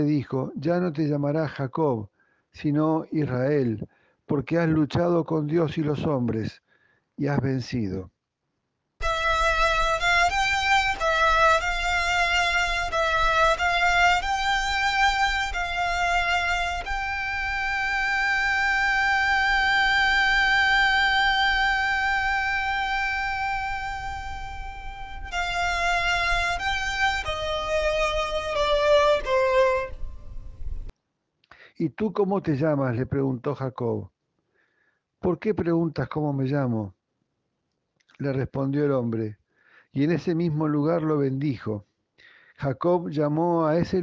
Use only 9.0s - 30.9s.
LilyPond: \new Staff \with { instrumentName = "violin" } { \time 4/4 \tempo 4 = 92 e''4. f''8 g''4 e''4 | f''2 e''4 f''4 | g''2 f''2 | g''1~ |
g''1~ | g''1~ | g''4 f''2 g''4 | dis''2 d''4 c''4 | }